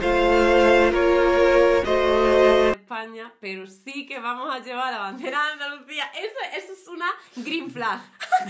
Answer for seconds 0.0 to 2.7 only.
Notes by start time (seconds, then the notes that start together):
0.00 A3 F4 C5 F5
0.91 A#3 A#4 C#5
1.83 A3 F#4 C5 D#5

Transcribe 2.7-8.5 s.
España, pero sí que vamos a llevar la bandera de Andalucía. Eso, eso es una green flag.